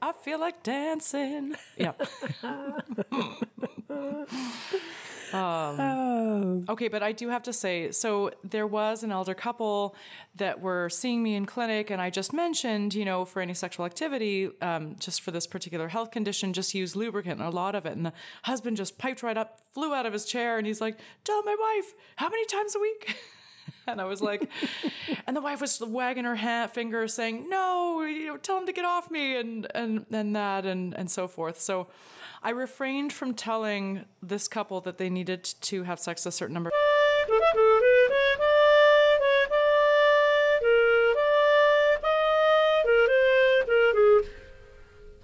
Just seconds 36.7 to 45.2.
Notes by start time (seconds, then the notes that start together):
36.70 D5
37.28 A4
37.39 E5
37.54 A4
37.81 B4
38.09 C#5
38.38 D5
39.19 C#5
39.49 D5
40.60 A#4
41.14 D5
42.02 D#5
42.84 A#4
43.07 C5
43.66 A#4
43.93 G#4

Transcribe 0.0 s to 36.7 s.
I feel like dancing. Yeah. Oh, Okay, but I do have to say, so there was an elder couple that were seeing me in clinic, and I just mentioned, you know, for any sexual activity, um, just for this particular health condition, just use lubricant, and a lot of it. And the husband just piped right up, flew out of his chair, and he's like, "Tell my wife how many times a week." And I was like, and the wife was wagging her hand, finger, saying, "No, you know, tell him to get off me," and and and that, and and so forth. So, I refrained from telling this couple that they needed to have sex a certain number